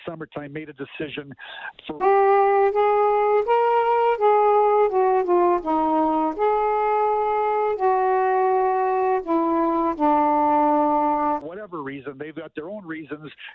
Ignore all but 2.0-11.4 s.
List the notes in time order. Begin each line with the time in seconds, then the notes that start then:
2.00 G4
2.71 G#4
3.45 A#4
4.17 G#4
4.88 F#4
5.24 F4
5.61 D#4
6.35 G#4
7.76 F#4
9.22 E4
9.95 D4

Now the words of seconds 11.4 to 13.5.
whatever reason. They've got their own reasons